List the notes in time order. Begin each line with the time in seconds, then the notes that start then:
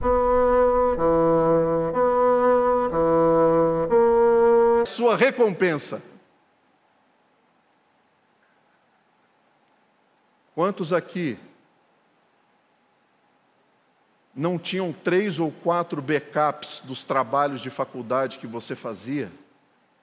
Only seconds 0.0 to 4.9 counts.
0.01 B3
0.96 E3
1.92 B3
2.90 E3
3.89 A#3